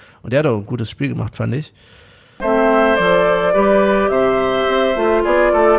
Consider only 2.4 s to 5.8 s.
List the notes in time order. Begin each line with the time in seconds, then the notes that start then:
2.40 A3 C4 C5 E5
2.95 F3 A4 D5
3.53 G3 G4 B4
4.08 C3 C5 E5
4.67 C4
4.95 A3 F4
5.23 B3 G#4 D5
5.52 A3 A4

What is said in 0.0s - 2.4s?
Und der hat auch ein gutes Spiel gemacht, fand ich.